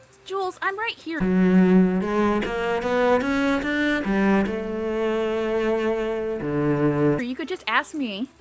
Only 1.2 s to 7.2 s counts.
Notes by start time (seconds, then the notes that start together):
1.20 F#3
2.01 G#3
2.45 A#3
2.82 B3
3.21 C#4
3.62 D4
4.04 G3
4.46 A3
6.41 D3